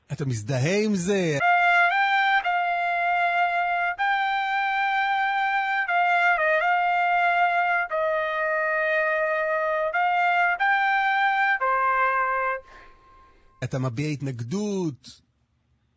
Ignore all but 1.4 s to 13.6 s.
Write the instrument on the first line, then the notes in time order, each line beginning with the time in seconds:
trumpet
1.40 F5
1.90 G5
2.43 F5
3.97 G5
5.87 F5
6.37 D#5
6.60 F5
7.90 D#5
9.93 F5
10.58 G5
11.60 C5